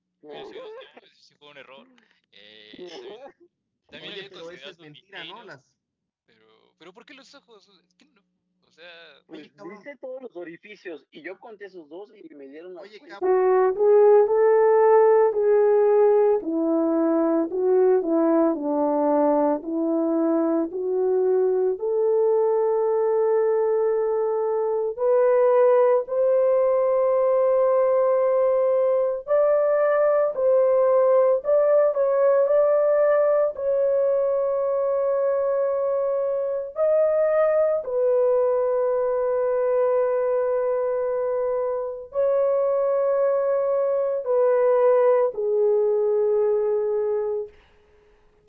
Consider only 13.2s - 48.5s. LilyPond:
\new Staff \with { instrumentName = "horn" } { \time 4/4 \tempo 4 = 56 fis'8 gis'8 a'4 gis'4 e'4 | fis'8 e'8 d'4 e'4 fis'4 | a'2. b'4 | c''2. d''4 |
c''4 d''8 cis''8 d''4 cis''4~ | cis''2 dis''4 b'4~ | b'2. cis''4~ | cis''4 b'4 gis'2 | }